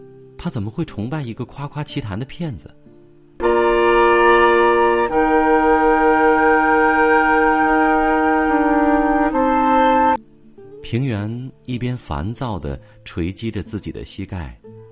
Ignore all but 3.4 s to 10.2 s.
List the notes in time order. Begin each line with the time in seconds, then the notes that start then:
3.40 A#3 F4 D5 A#5
5.08 D#3 D#4 A#4 G5
7.63 D#4
8.47 D4
9.32 C4 C5 A5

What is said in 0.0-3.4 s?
他怎么会崇拜一个夸夸其谈的骗子？